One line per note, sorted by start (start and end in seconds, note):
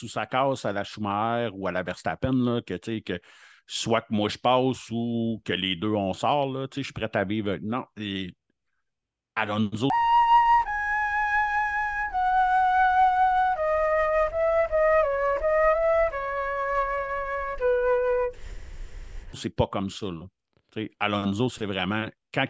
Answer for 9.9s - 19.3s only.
9.90 10.63 A#5
10.65 12.10 G#5
12.10 13.56 F#5
13.56 14.29 D#5
14.31 14.68 E5
14.69 15.02 D#5
15.02 15.39 C#5
15.40 15.73 D#5
15.73 16.10 E5
16.11 17.57 C#5
17.59 18.32 B4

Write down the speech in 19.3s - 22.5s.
c'est pas comme ça. Là. Tu sais, Alonso, c'est vraiment quand